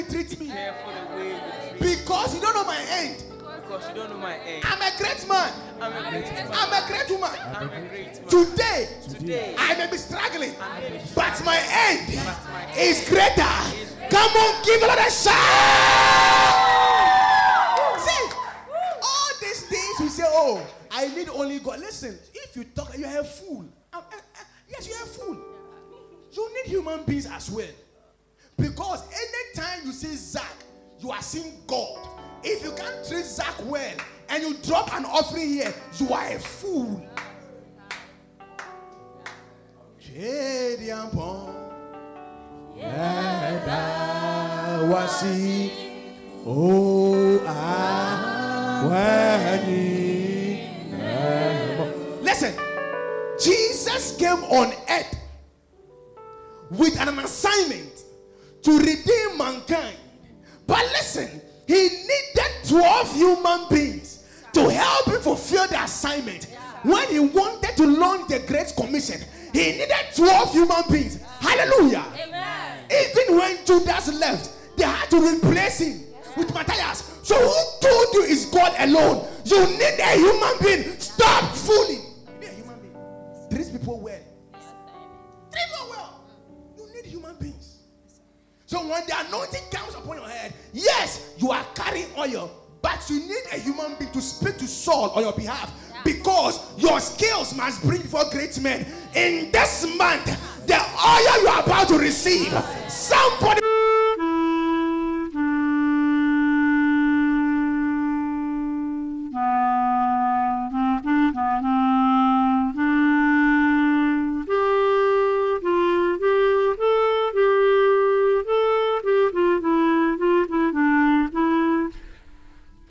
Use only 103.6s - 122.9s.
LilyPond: \new Staff \with { instrumentName = "clarinet" } { \time 4/4 \tempo 4 = 105 a'4 e'2 d'4~ | d'1~ | d'2 b2~ | b8 c'8 d'8 b8 c'2 |
d'2. g'4~ | g'4 f'4 g'4 a'4 | g'2 a'4 g'8 f'8 | e'4 f'8 e'8 d'4 e'4 | }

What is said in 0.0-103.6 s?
treat me. be Careful the way you treat me Because you don't know my end. Because you don't know my end. I'm a great man. I'm a great man. I'm a great woman. I'm a great man. Today, Today, I may be struggling, I may be but my end is greater. Come on, give a lot of shout. See, all these things we say, oh, I need only God. Listen, if you talk, you are a fool. Uh, uh, yes, you are a fool. You need human beings as well. Because anytime you see Zach, you are seeing God. If you can't treat Zach well and you drop an offering here, you are a fool. Listen, Jesus came on earth with an assignment to redeem mankind. But listen, he needed 12 human beings to help him fulfill the assignment. When he wanted to launch the Great Commission, he needed 12 human beings. Hallelujah. Amen. Even when Judas left, they had to replace him with Matthias. So who told you it's God alone? You need a human being. Stop fooling. You need a human being. Treat people well. Treat people well. So when the anointing comes upon your head, yes, you are carrying oil, but you need a human being to speak to Saul on your behalf because your skills must bring forth great men. In this month, the oil you are about to receive, somebody